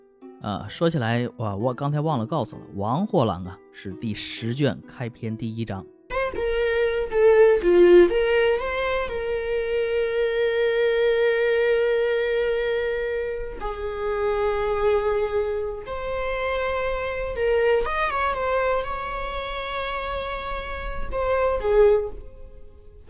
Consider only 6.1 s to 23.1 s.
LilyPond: \new Staff \with { instrumentName = "viola" } { \time 4/4 \tempo 4 = 120 c''8 ais'4. a'4 f'4 | ais'4 c''4 ais'2~ | ais'1~ | ais'2. gis'4~ |
gis'2.~ gis'8 c''8~ | c''2~ c''8 ais'4 dis''8 | cis''8 c''4 cis''2~ cis''8~ | cis''2 c''4 gis'4 | }